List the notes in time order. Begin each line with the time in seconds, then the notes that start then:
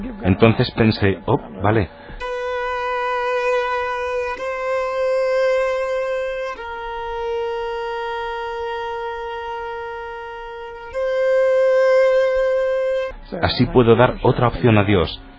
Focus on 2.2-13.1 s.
2.20 B4
4.37 C5
6.56 A#4
10.93 C5